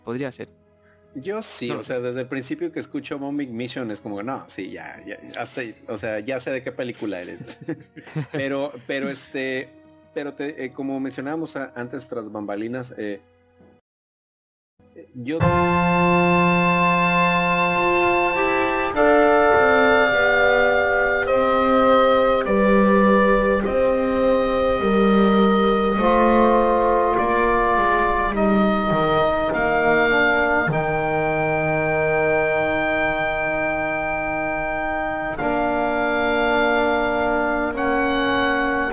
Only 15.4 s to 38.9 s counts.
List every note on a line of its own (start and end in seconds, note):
15.40 17.75 F3
15.40 18.35 F4
15.40 18.92 C5
15.40 18.91 A5
17.75 18.34 F4
18.34 18.92 E4
18.34 18.94 G4
18.92 19.51 D4
18.92 20.09 A4
18.92 21.26 D5
18.92 21.26 F5
19.55 20.12 C4
20.09 21.30 B3
20.09 25.97 G4
21.26 22.45 C4
21.26 22.44 C5
21.26 22.44 D#5
22.45 23.63 G3
22.45 23.64 B4
22.45 23.62 D5
23.64 24.80 C4
23.64 24.81 C5
23.64 27.17 D#5
24.80 25.97 G3
24.80 25.99 A#4
25.98 27.15 A3
25.98 28.34 F4
25.98 27.16 C5
27.16 27.77 A#3
27.16 38.92 A#4
27.16 28.34 D5
27.77 28.32 G#3
28.32 28.90 G3
28.32 30.09 D#4
28.32 29.52 D#5
28.90 29.49 D#3
29.53 30.67 A#3
29.53 30.70 F5
30.09 30.68 D4
30.67 35.38 D#3
30.67 35.39 D#4
30.67 35.37 G5
35.37 38.92 A#3
35.37 37.73 D4
35.37 37.72 F5
37.73 38.91 C#4
37.73 38.92 F#5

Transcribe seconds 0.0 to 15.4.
podría ser. Yo sí, No. o sea, desde el principio que escucho Bombing Mission es como, no, sí, ya, ya, hasta, o sea, ya sé de qué película eres. pero, pero este, pero te, eh, como mencionábamos antes tras bambalinas, eh, yo